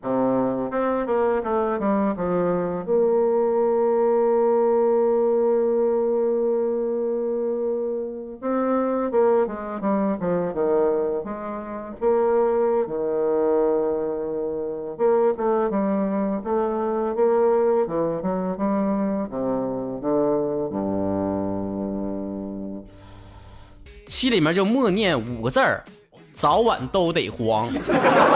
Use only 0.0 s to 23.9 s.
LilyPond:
\new Staff \with { instrumentName = "bassoon" } { \time 4/4 \tempo 4 = 84 c4 c'8 ais8 a8 g8 f4 | ais1~ | ais2.~ ais8. c'16~ | c'8. ais8 gis8 g8 f8 dis4 gis16~ |
gis8. ais4~ ais16 dis2~ | dis4 ais8 a8 g4 a4 | ais4 e8 fis8 g4 c4 | d4 g,2. | }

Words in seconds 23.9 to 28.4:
心里面就默念五个字儿。早晚都得黄。